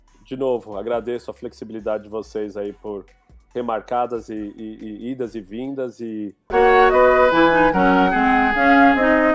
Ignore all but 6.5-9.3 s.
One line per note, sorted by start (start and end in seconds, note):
6.50 6.91 A#3
6.50 7.29 F#4
6.50 6.92 C#5
6.50 6.89 F#5
6.89 7.31 B3
6.89 7.73 B4
6.89 7.30 D#5
7.29 7.72 E3
7.29 7.50 E4
7.29 7.72 G#5
7.50 7.71 D#4
7.72 8.14 F#3
7.72 8.11 C#4
7.72 8.10 A#4
7.72 8.54 F#5
8.10 8.54 G#3
8.10 8.52 C4
8.10 9.33 G#4
8.54 8.94 C#4
8.54 8.97 C#4
8.54 8.95 F5
8.94 9.34 C4
8.94 9.34 D#4
8.94 9.34 D#5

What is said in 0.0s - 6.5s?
De novo, agradeço a flexibilidade de vocês aí por remarcadas e, e, e idas e vindas e